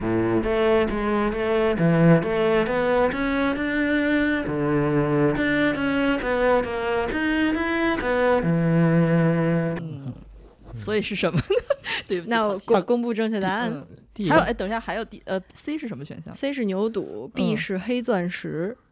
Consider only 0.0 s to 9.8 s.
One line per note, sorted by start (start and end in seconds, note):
0.01 0.43 A2
0.43 0.88 A3
0.90 1.32 G#3
1.32 1.77 A3
1.78 2.22 E3
2.23 2.66 A3
2.66 3.11 B3
3.12 3.56 C#4
3.56 4.44 D4
4.47 5.36 D3
5.36 5.75 D4
5.75 6.19 C#4
6.22 6.63 B3
6.63 7.08 A#3
7.12 7.55 D#4
7.55 7.99 E4
8.00 8.43 B3
8.43 9.76 E3